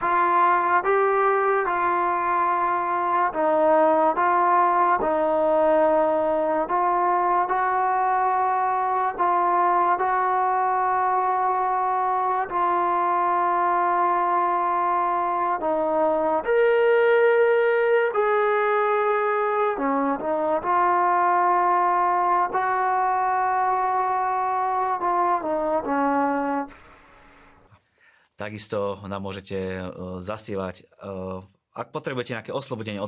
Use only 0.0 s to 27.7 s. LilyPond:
\new Staff \with { instrumentName = "trombone" } { \time 4/4 \tempo 4 = 72 f'4 g'4 f'2 | dis'4 f'4 dis'2 | f'4 fis'2 f'4 | fis'2. f'4~ |
f'2~ f'8. dis'4 ais'16~ | ais'4.~ ais'16 gis'2 cis'16~ | cis'16 dis'8 f'2~ f'16 fis'4~ | fis'2 f'8 dis'8 cis'4 | }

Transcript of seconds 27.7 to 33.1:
sa. Takisto nám môžete e, zasielať e, ak potrebujete nejaké oslobodenie od